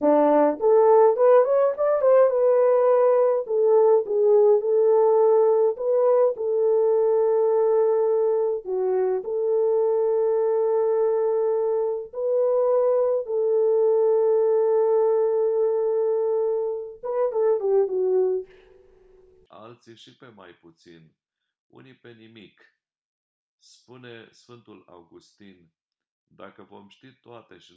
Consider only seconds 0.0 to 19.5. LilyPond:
\new Staff \with { instrumentName = "horn" } { \time 4/4 \tempo 4 = 104 d'4 a'4 b'8 cis''8 d''8 c''8 | b'2 a'4 gis'4 | a'2 b'4 a'4~ | a'2. fis'4 |
a'1~ | a'4 b'2 a'4~ | a'1~ | a'4. b'8 a'8 g'8 fis'4 | }